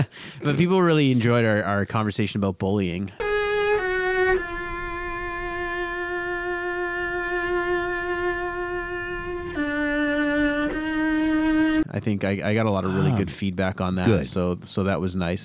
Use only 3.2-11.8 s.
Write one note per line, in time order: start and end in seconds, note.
3.20 3.78 G#4
3.78 4.35 F#4
4.36 9.55 F4
9.55 10.70 D4
10.72 11.83 D#4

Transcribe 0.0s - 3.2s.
but people really enjoyed our, our conversation about bullying.